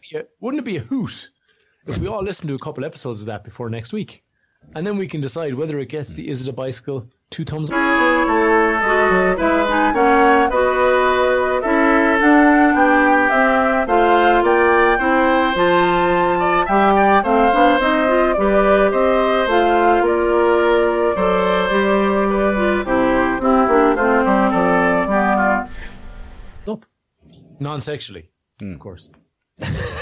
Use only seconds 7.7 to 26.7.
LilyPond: <<
  \new Staff \with { instrumentName = "flute" } { \time 4/4 \tempo 4 = 107 cis''2 dis''4 e''8 gis''8 | fis''4 dis''2 e''4 | fis''4 g''4 e''4 f''4 | g''2 a''2 |
g''4 f''4 dis''4 d''4 | dis''4 f''4 d''2~ | d''2. c''4 | g'4 c''4 d''2 | }
  \new Staff \with { instrumentName = "oboe" } { \time 4/4 gis'4 a'2 b'4 | cis''4 b'2 a'4~ | a'4 g'2 c''4 | d''4 c''2~ c''8 d''8 |
e''8 d''8 c''2 b'4 | c''2 ais'2 | c''2 b'4 g'4 | e'4 f'8 g'8 a'4 g'8 f'8 | }
  \new Staff \with { instrumentName = "clarinet" } { \time 4/4 e'2 fis'4 e'8 dis'8 | cis'4 fis'2 e'4 | d'2 c'4 f'4~ | f'4 e'4 f'2 |
g'4 c'8 d'8 dis'8 f'8 g'4~ | g'4 f'2. | a'4 g'4. f'8 e'4 | c'8 d'8 c'2 b4 | }
  \new Staff \with { instrumentName = "bassoon" } { \time 4/4 cis'8 b8 a4 gis8 fis8 gis4 | ais4 b2 cis'4 | d'4 b4 c'4 a4 | ais4 c'4 f2 |
g4 a8 b8 c'4 g4 | c'4 a4 ais2 | fis4 g2 c4 | c'8 ais8 a8 g8 f4 g4 | }
>>